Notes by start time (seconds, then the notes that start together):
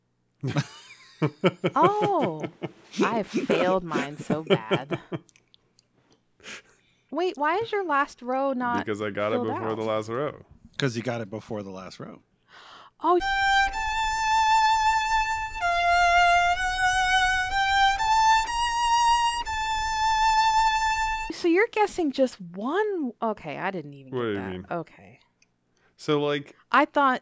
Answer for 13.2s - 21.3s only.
13.20 G5
13.72 A5
15.60 F5
16.55 F#5
17.50 G5
17.98 A5
18.46 A#5
19.46 A5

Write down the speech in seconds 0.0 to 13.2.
Oh, I failed mine so bad. Wait, why is your last row not? because I got it before out. the last row. Because you got it before the last row. Oh,